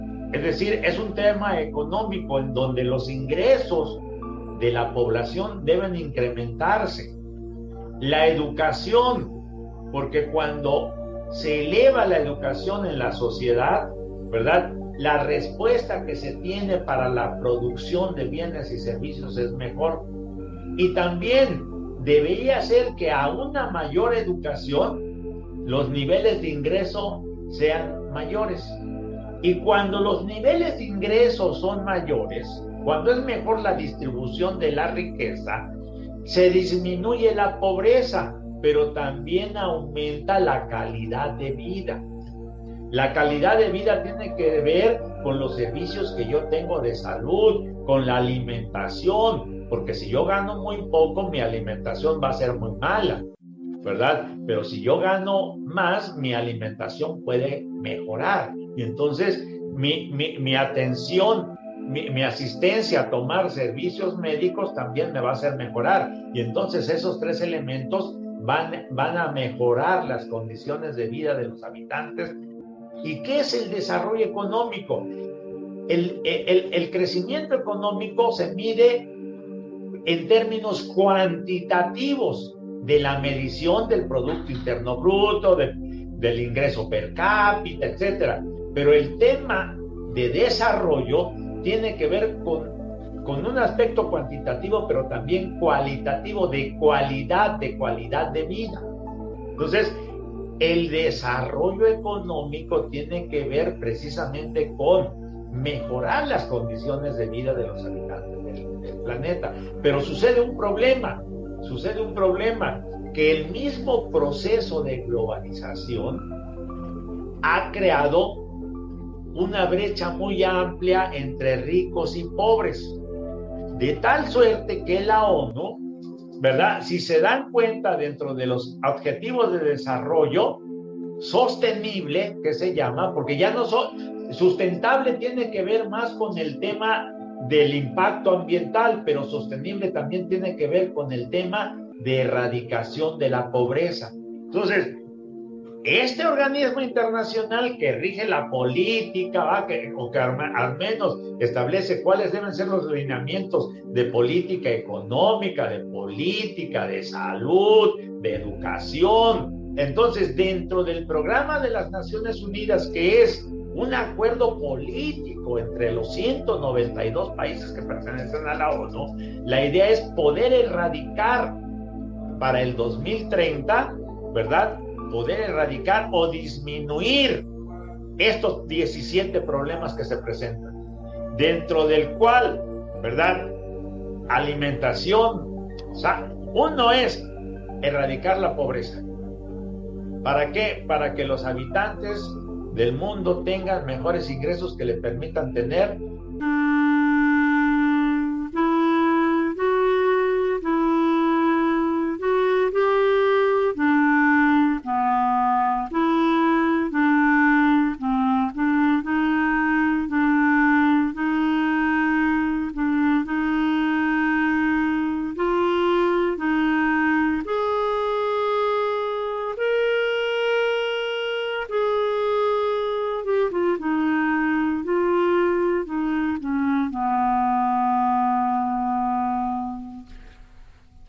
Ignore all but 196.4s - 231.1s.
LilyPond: \new Staff \with { instrumentName = "clarinet" } { \time 4/4 \tempo 4 = 57 d'2 e'4 fis'4 | e'4. fis'8 g'4 d'4 | b4 e'4 d'4 c'8 d'8 | dis'4 d'4 dis'4. d'8 |
dis'2 f'4 dis'4 | gis'2 ais'2 | gis'4. g'16 f'16 dis'4 f'4 | dis'8 cis'8 b2. | }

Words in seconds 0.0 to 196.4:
es decir, es un tema económico en donde los ingresos de la población deben incrementarse. La educación, porque cuando se eleva la educación en la sociedad, ¿verdad? La respuesta que se tiene para la producción de bienes y servicios es mejor. Y también debería ser que a una mayor educación los niveles de ingreso sean mayores. Y cuando los niveles de ingreso son mayores, cuando es mejor la distribución de la riqueza, se disminuye la pobreza, pero también aumenta la calidad de vida. La calidad de vida tiene que ver con los servicios que yo tengo de salud, con la alimentación, porque si yo gano muy poco, mi alimentación va a ser muy mala, ¿verdad? Pero si yo gano más, mi alimentación puede mejorar. Y entonces mi, atención, mi, mi, asistencia a tomar servicios médicos también me va a hacer mejorar. Y entonces esos tres elementos van, van a mejorar las condiciones de vida de los habitantes ¿Y qué es el desarrollo económico? El, crecimiento económico se mide en términos cuantitativos de la medición del Producto Interno Bruto, del ingreso per cápita, etc. Pero el tema de desarrollo tiene que ver con, con un aspecto cuantitativo, pero también cualitativo, de cualidad, de cualidad de vida. Entonces, el desarrollo económico tiene que ver precisamente con mejorar las condiciones de vida de los habitantes del, planeta. Pero sucede un problema, sucede un problema, que el mismo proceso de globalización ha creado una brecha muy amplia entre ricos y pobres, de tal suerte que la ONU ¿verdad? Si se dan cuenta dentro de los objetivos de desarrollo sostenible, que se llama, porque ya no son, sustentable tiene que ver más con el tema del impacto ambiental, pero sostenible también tiene que ver con el tema de erradicación de la pobreza. Entonces, este organismo internacional que rige la política, Que, o que al menos establece cuáles deben ser los lineamientos de política económica, de política, de salud, de educación. Entonces, dentro del programa de las Naciones Unidas, que es un acuerdo político entre los 192 países que pertenecen a la ONU, la idea es poder erradicar para el 2030, ¿verdad? Poder erradicar o disminuir estos 17 problemas que se presentan, dentro del cual, ¿verdad? Alimentación, o sea, uno es erradicar la pobreza. ¿Para qué? Para que los habitantes del mundo tengan mejores ingresos que le permitan tener